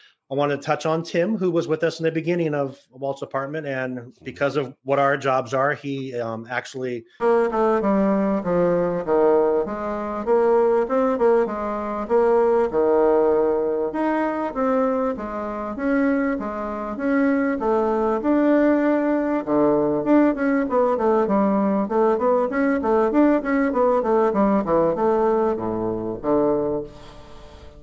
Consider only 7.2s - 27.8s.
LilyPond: \new Staff \with { instrumentName = "bassoon" } { \time 4/4 \tempo 4 = 98 ais8 a8 g4 f4 dis4 | gis4 ais4 c'8 ais8 gis4 | ais4 dis2 dis'4 | c'4 gis4 cis'4 gis4 |
cis'4 a4 d'2 | d4 d'8 cis'8 b8 a8 g4 | a8 b8 cis'8 a8 d'8 cis'8 b8 a8 | g8 e8 a4 a,4 d4 | }